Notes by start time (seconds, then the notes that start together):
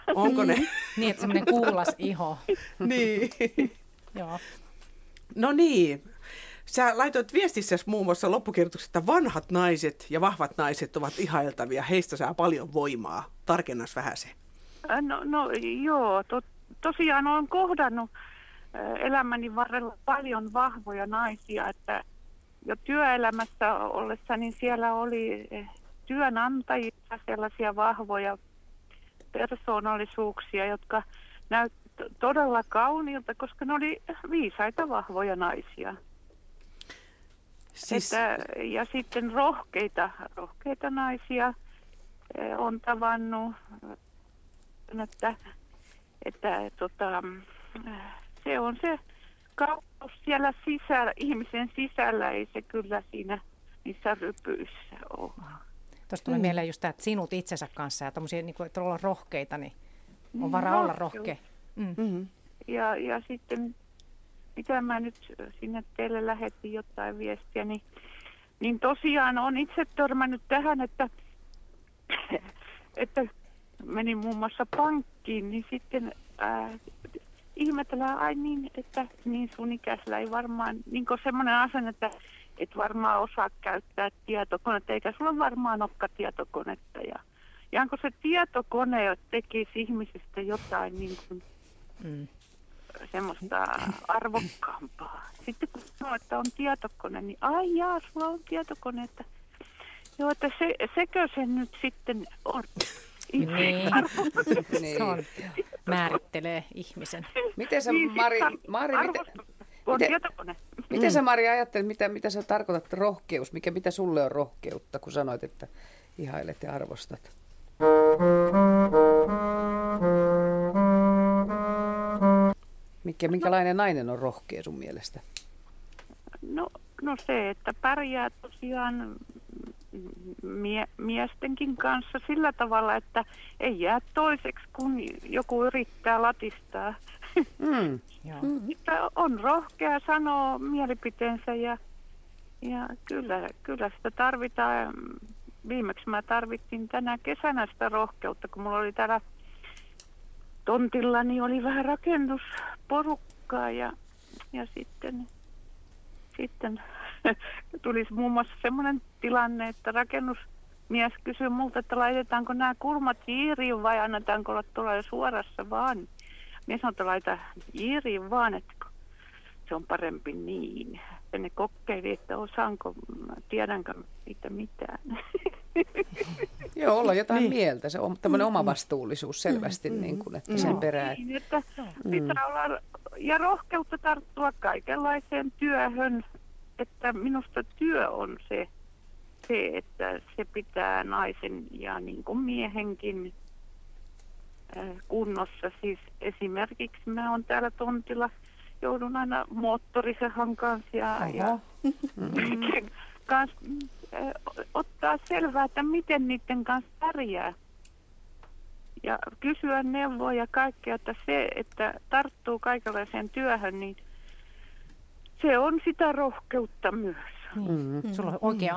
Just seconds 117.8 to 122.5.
117.80 D#3
118.18 F3
118.52 G3
118.91 D#3
119.26 G#3
119.99 F3
120.72 G3
121.47 G#3
122.19 G3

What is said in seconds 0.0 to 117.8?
Onko ne? niin, että semmoinen kuulas iho. niin. Joo. No niin, Sä laitoit viestissä muun muassa loppukirjoituksessa, että vanhat naiset ja vahvat naiset ovat ihailtavia, heistä saa paljon voimaa. Tarkennas vähän se. Äh, no, no joo, to, tosiaan olen kohdannut äh, elämäni varrella paljon vahvoja naisia, että jo työelämässä ollessa, niin siellä oli eh, työnantajia sellaisia vahvoja persoonallisuuksia, jotka näyttivät todella kauniilta, koska ne oli viisaita vahvoja naisia. Siis... Että, ja sitten rohkeita, rohkeita naisia eh, on tavannut, että, että tota, se on se kauppaus siellä sisällä, ihmisen sisällä, ei se kyllä siinä niissä rypyissä ole. Tuosta tulee mm. mieleen just tämä, että sinut itsensä kanssa ja tommosia, niin kuin, että olla rohkeita, niin on varaa olla rohkea. Mm. Mm-hmm. Ja, ja sitten mitä mä nyt sinne teille lähetin jotain viestiä, niin, niin tosiaan on itse törmännyt tähän, että, että menin muun muassa pankkiin, niin sitten ää, ihmetellään, ai niin, että niin sun ikäisellä ei varmaan, niin kuin semmoinen asenne, että et varmaan osaa käyttää tietokonetta, eikä sulla varmaan olekaan tietokonetta. Ja, ja onko se tietokone tekisi ihmisistä jotain niin kuin, mm semmoista arvokkaampaa. Sitten kun sanoo, että on tietokone, niin ai jaa, sulla on tietokone, että joo, että se, sekö se nyt sitten on? Niin. niin. Se on, määrittelee ihmisen. Miten sä, niin, Mari, Mari miten, on miten, tietokone. Miten sä Mari ajattelet, mitä, mitä sä tarkoitat rohkeus? Mikä, mitä sulle on rohkeutta, kun sanoit, että ihailet ja arvostat?